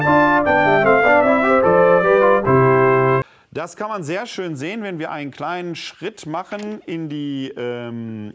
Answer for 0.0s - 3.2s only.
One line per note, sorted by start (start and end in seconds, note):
0.00 0.45 D4
0.00 0.45 F4
0.00 0.63 D5
0.00 0.40 A5
0.45 0.65 B3
0.45 0.81 D4
0.45 0.85 G5
0.64 0.83 G3
0.64 1.04 E5
0.81 1.03 A3
0.81 1.01 C4
0.81 1.21 F5
1.03 1.22 B3
1.03 1.26 D4
1.03 1.44 D5
1.21 1.62 C4
1.21 1.43 E4
1.21 1.61 E5
1.43 1.62 G4
1.43 2.03 C5
1.62 2.02 F3
1.62 2.02 A4
1.62 2.43 D5
2.02 2.42 G3
2.02 2.21 G4
2.02 2.42 B4
2.21 2.41 F4
2.42 3.22 C3
2.42 3.22 E4
2.42 3.22 G4
2.42 3.22 C5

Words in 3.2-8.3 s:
Das kann man sehr schön sehen, wenn wir einen kleinen Schritt machen in die, ähm,